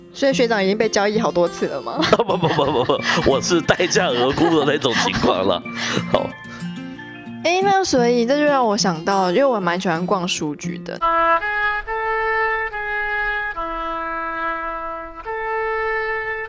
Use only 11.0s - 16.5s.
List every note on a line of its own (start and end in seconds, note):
11.00 11.40 E4
11.40 11.82 G#4
11.86 12.71 A4
12.71 13.54 G#4
13.54 15.23 E4
15.25 16.49 A4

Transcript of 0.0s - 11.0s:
所以学长已经被交易好多次了吗？不不不不不，我是待价而沽的那种情况了。好。哎，那所以这就让我想到，因为我蛮喜欢逛书局的。